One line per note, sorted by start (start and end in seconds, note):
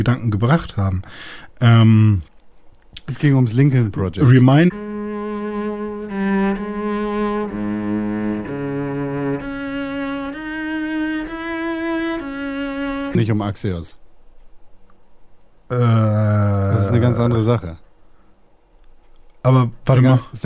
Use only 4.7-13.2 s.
4.71 6.08 G#3
6.08 6.55 G3
6.56 7.50 G#3
7.51 8.45 G#2
8.47 9.40 C#3
9.40 10.32 C#4
10.32 11.26 D#4
11.27 12.19 E4
12.19 13.13 C#4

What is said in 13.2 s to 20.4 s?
nicht um Axios. äh, Das ist eine ganz andere Sache. Aber warte Das mal. ist